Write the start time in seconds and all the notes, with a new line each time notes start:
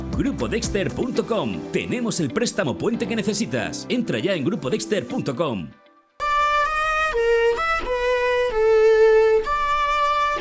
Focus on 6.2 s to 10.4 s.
6.20 D5
6.65 D#5
7.12 A#4
7.57 E5
7.85 B4
8.50 A4
9.44 D5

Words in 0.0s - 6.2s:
GrupoDexter.com. Tenemos el préstamo puente que necesitas. Entra ya en GrupoDexter.com.